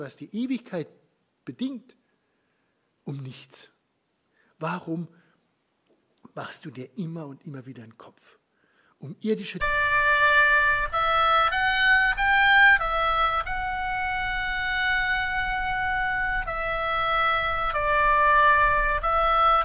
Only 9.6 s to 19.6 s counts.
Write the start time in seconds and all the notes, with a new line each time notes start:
9.60 D5
10.92 E5
11.51 F#5
12.17 G5
12.79 E5
13.45 F#5
16.46 E5
17.73 D5
19.01 E5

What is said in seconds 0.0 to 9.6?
was die Ewigkeit bedingt, um nichts. Warum machst du dir immer und immer wieder einen Kopf um irdische